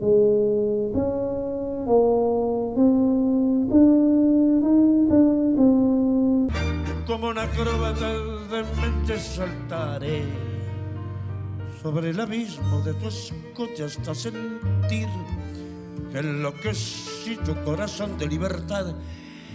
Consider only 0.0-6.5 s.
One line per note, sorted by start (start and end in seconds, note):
0.00 0.92 G#3
0.94 1.86 C#4
1.86 2.75 A#3
2.75 3.68 C4
3.70 4.62 D4
4.62 5.08 D#4
5.09 5.56 D4
5.57 6.49 C4